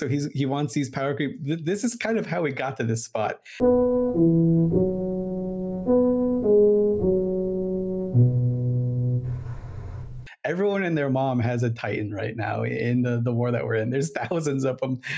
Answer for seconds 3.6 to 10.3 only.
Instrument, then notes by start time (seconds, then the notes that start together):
tuba
3.60 B3
4.14 E3
4.73 F#3
5.86 B3
6.43 G#3
7.01 F#3
8.13 B2